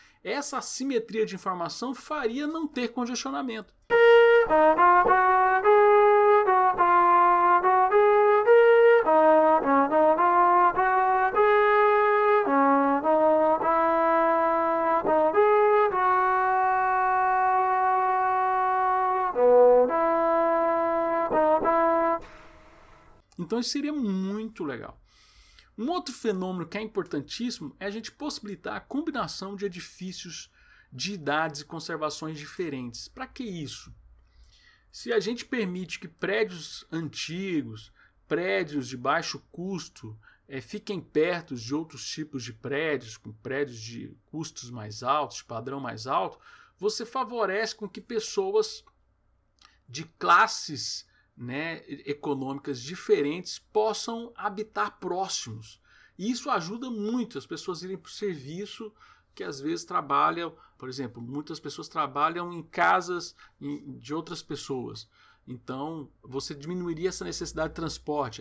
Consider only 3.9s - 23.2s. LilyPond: \new Staff \with { instrumentName = "trombone" } { \time 4/4 \tempo 4 = 105 ais'4 dis'8 f'8 fis'4 gis'4~ | gis'8 fis'8 f'4. fis'8 gis'4 | ais'4 dis'4 cis'8 dis'8 f'4 | fis'4 gis'2 cis'4 |
dis'4 e'2~ e'8 dis'8 | gis'4 fis'2.~ | fis'2. b4 | e'2~ e'8 dis'8 e'4 | }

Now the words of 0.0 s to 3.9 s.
essa assimetria de informação faria não ter congestionamento.